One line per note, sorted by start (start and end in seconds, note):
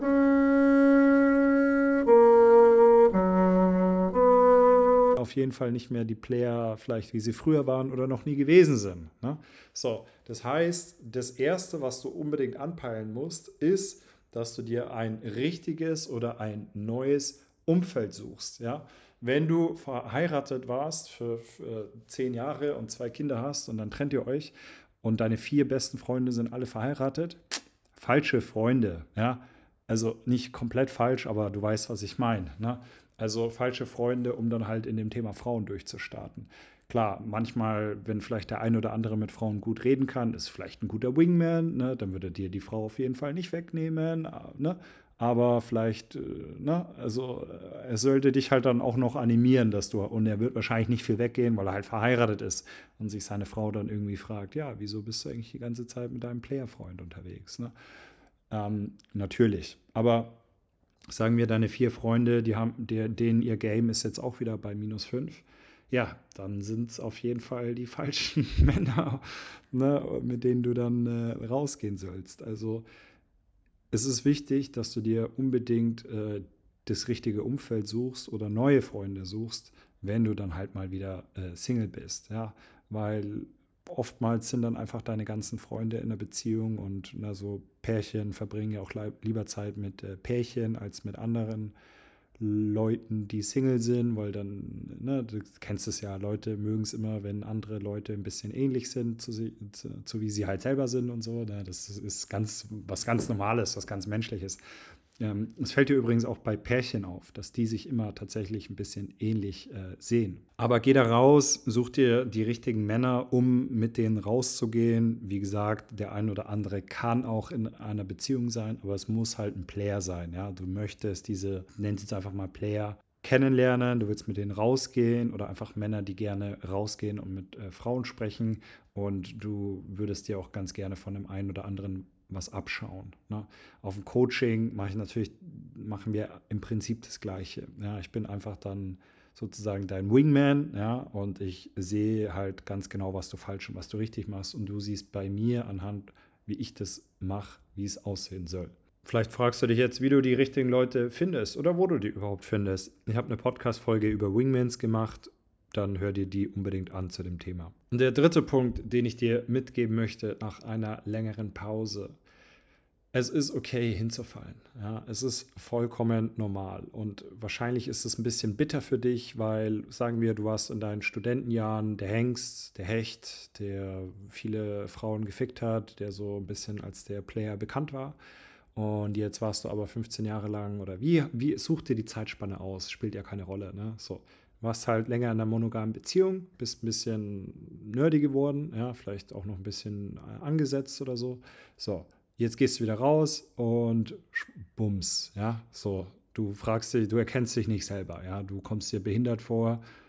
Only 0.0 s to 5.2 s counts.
0.00 2.05 C#4
2.05 3.09 A#3
3.12 4.12 F#3
4.12 5.15 B3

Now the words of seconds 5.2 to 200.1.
auf jeden Fall nicht mehr die Player, vielleicht wie sie früher waren oder noch nie gewesen sind. Ne? So, das heißt, das Erste, was du unbedingt anpeilen musst, ist, dass du dir ein richtiges oder ein neues Umfeld suchst. Ja? Wenn du verheiratet warst für, für zehn Jahre und zwei Kinder hast und dann trennt ihr euch und deine vier besten Freunde sind alle verheiratet, falsche Freunde, ja. Also nicht komplett falsch, aber du weißt, was ich meine. Ne? Also falsche Freunde, um dann halt in dem Thema Frauen durchzustarten. Klar, manchmal, wenn vielleicht der eine oder andere mit Frauen gut reden kann, ist vielleicht ein guter Wingman, ne? dann würde dir die Frau auf jeden Fall nicht wegnehmen. Ne? Aber vielleicht, äh, ne, also äh, er sollte dich halt dann auch noch animieren, dass du, und er wird wahrscheinlich nicht viel weggehen, weil er halt verheiratet ist und sich seine Frau dann irgendwie fragt, ja, wieso bist du eigentlich die ganze Zeit mit deinem Playerfreund unterwegs? Ne? Ähm, natürlich, aber sagen wir, deine vier Freunde, die haben, der, denen ihr Game ist jetzt auch wieder bei minus fünf. Ja, dann sind es auf jeden Fall die falschen Männer, ne, mit denen du dann äh, rausgehen sollst. Also es ist wichtig, dass du dir unbedingt äh, das richtige Umfeld suchst oder neue Freunde suchst, wenn du dann halt mal wieder äh, Single bist. Ja, weil oftmals sind dann einfach deine ganzen Freunde in der Beziehung und na, so Pärchen verbringen ja auch lieber Zeit mit äh, Pärchen als mit anderen Leuten, die Single sind, weil dann, ne, du kennst es ja, Leute mögen es immer, wenn andere Leute ein bisschen ähnlich sind, zu, zu, zu wie sie halt selber sind und so. Ne? Das ist ganz, was ganz Normales, was ganz Menschliches. Ähm, es fällt dir übrigens auch bei Pärchen auf, dass die sich immer tatsächlich ein bisschen ähnlich äh, sehen. Aber geh da raus, such dir die richtigen Männer, um mit denen rauszugehen. Wie gesagt, der ein oder andere kann auch in einer Beziehung sein, aber es muss halt ein Player sein. Ja? Du möchtest diese, nennt es einfach mal Player, kennenlernen, du willst mit denen rausgehen oder einfach Männer, die gerne rausgehen und mit äh, Frauen sprechen und du würdest dir auch ganz gerne von dem einen oder anderen was abschauen. Ne? Auf dem Coaching mache ich natürlich, machen wir im Prinzip das Gleiche. Ja, ich bin einfach dann sozusagen dein Wingman, ja, und ich sehe halt ganz genau, was du falsch und was du richtig machst. Und du siehst bei mir anhand, wie ich das mache, wie es aussehen soll. Vielleicht fragst du dich jetzt, wie du die richtigen Leute findest oder wo du die überhaupt findest. Ich habe eine Podcast-Folge über Wingmans gemacht dann hör dir die unbedingt an zu dem Thema. Und der dritte Punkt, den ich dir mitgeben möchte nach einer längeren Pause. Es ist okay hinzufallen. Ja, es ist vollkommen normal. Und wahrscheinlich ist es ein bisschen bitter für dich, weil, sagen wir, du warst in deinen Studentenjahren der Hengst, der Hecht, der viele Frauen gefickt hat, der so ein bisschen als der Player bekannt war. Und jetzt warst du aber 15 Jahre lang oder wie, wie such dir die Zeitspanne aus? Spielt ja keine Rolle. Ne? So warst halt länger in einer monogamen Beziehung, bist ein bisschen nerdy geworden, ja, vielleicht auch noch ein bisschen äh, angesetzt oder so. So, jetzt gehst du wieder raus und bums, ja, so, du fragst dich, du erkennst dich nicht selber, ja, du kommst dir behindert vor,